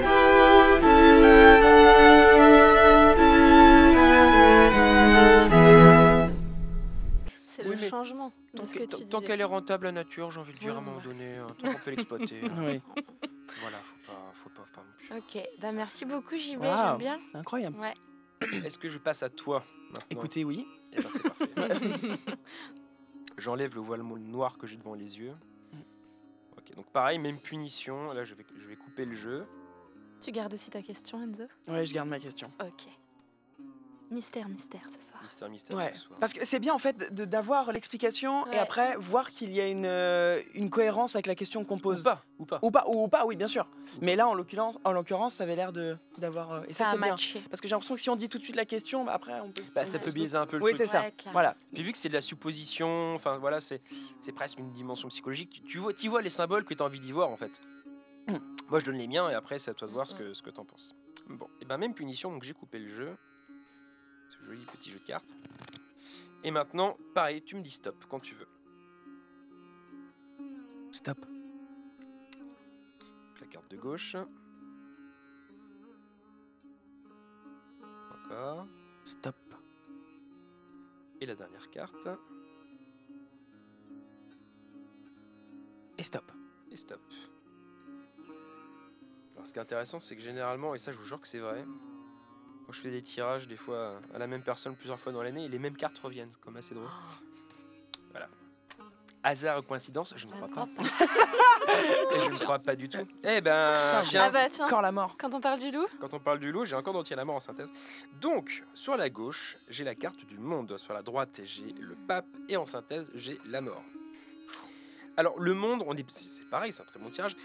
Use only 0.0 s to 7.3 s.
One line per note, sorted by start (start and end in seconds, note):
0.00 0.81 E4
0.00 0.81 G4
0.00 0.78 G5
0.08 0.81 B4
0.81 1.59 C#4
0.81 1.59 E4
0.81 3.92 A4
0.81 1.21 A5
1.22 1.61 G5
1.59 3.15 D4
1.59 3.16 D4
1.59 2.38 F#5
2.38 3.16 E5
3.16 3.94 C#4
3.16 4.72 E4
3.16 3.94 A5
3.92 4.32 B3
3.92 5.09 B4
3.92 4.70 G#5
4.32 4.71 A3
4.70 5.49 G#3
4.70 5.50 D#4
4.70 5.48 F#5
5.12 5.48 A4
5.48 6.27 E3
5.48 6.28 B3
5.48 6.26 G#4
5.48 6.28 E5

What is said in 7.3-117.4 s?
C'est Oui, le changement de Tant ce que- que tant- tu tant disais. qu'elle est rentable, la nature, j'ai envie de dire Ouais, à un moment ouais. donné, hein, tant qu'on peut l'exploiter. hein. Oui. voilà, faut pas, faut pas, faut pas non plus. Ok, bah merci beaucoup JB, j'aime bien. C'est incroyable. Ouais. Est-ce que je passe à toi maintenant Écoutez, oui. Eh ben, c'est parfait. J'enlève le voile noir que j'ai devant les yeux. Ok, donc pareil, même punition. Là, je vais, je vais couper le jeu. Tu gardes aussi ta question, Enzo? Ouais, je garde ma question. Ok. Mystère, mystère ce soir. Mystère, mystère Ouais. ce soir. Parce que c'est bien en fait de- d'avoir l'explication et après voir qu'il y a une, euh, une cohérence avec la question qu'on Ou pose. pas, ou pas. Ou pas, ou pas, oui, bien sûr. Mais là, en l'occurrence, en l'occurrence, ça avait l'air de d'avoir. euh, et ça, Ça a c'est bien. matché. Parce que j'ai l'impression que si on dit tout de suite la question, bah, après, on peut. Bah, ça peut se biaiser un peu le Oui, truc. c'est ça. Voilà. Puis vu que c'est de la supposition, enfin voilà, c'est c'est presque une dimension psychologique. Tu, tu vois, tu vois les symboles que tu as envie d'y voir en fait. Hmm. Moi je donne les miens et après c'est à toi de voir ce que, ce que tu en penses. Bon, et ben même punition, donc j'ai coupé le jeu. Ce joli petit jeu de cartes. Et maintenant, pareil, tu me dis stop quand tu veux. Stop. Donc, la carte de gauche. Encore. Stop. Et la dernière carte. Et stop. Et stop. Alors, ce qui est intéressant, c'est que généralement, et ça, je vous jure que c'est vrai, je fais des tirages, des fois à la même personne plusieurs fois dans l'année, les mêmes cartes reviennent. C'est comme assez drôle. Voilà. Hasard ou coïncidence, je ne crois ne pas. Et je ne crois pas du tout. Eh ben, Putain, tiens, Ah bah tiens, Encore la mort. quand on parle du loup, quand on parle du loup, j'ai encore d'entier la mort en synthèse. Donc, sur la gauche, j'ai la carte du monde. Sur la droite, j'ai le pape. Et en synthèse, j'ai la mort. Alors, le monde, on est, c'est c'est pareil, c'est un très bon tirage.